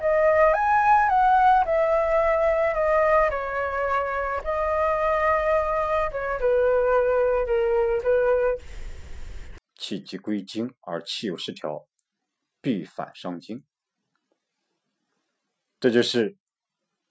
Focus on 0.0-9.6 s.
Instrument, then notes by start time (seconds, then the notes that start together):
flute
0.00 D#5
0.53 G#5
1.09 F#5
1.65 E5
2.74 D#5
3.30 C#5
4.44 D#5
6.11 C#5
6.40 B4
7.46 A#4
8.03 B4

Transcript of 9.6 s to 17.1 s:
气既归精，而气又失调，必反伤精。这就是